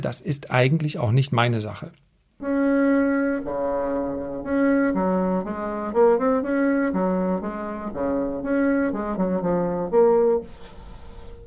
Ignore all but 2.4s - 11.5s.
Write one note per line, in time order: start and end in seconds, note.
2.40 3.40 C#4
3.45 4.43 C#3
4.43 4.93 C#4
4.94 5.44 F#3
5.44 5.93 G#3
5.93 6.18 A#3
6.18 6.42 C4
6.42 6.92 C#4
6.92 7.40 F#3
7.40 7.90 G#3
7.93 8.42 C#3
8.42 8.92 C#4
8.92 9.17 G#3
9.17 9.41 F#3
9.41 9.90 F3
9.90 10.40 A#3